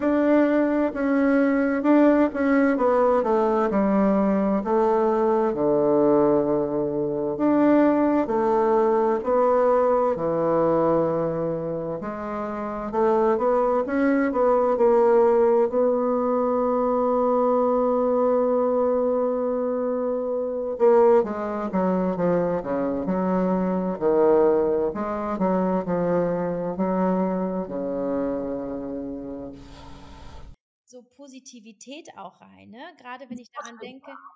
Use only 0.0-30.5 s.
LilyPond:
\new Staff \with { instrumentName = "bassoon" } { \time 4/4 \tempo 4 = 65 d'4 cis'4 d'8 cis'8 b8 a8 | g4 a4 d2 | d'4 a4 b4 e4~ | e4 gis4 a8 b8 cis'8 b8 |
ais4 b2.~ | b2~ b8 ais8 gis8 fis8 | f8 cis8 fis4 dis4 gis8 fis8 | f4 fis4 cis2 | }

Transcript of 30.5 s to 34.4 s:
so Positivität auch rein, ne? Gerade wenn ich daran denke,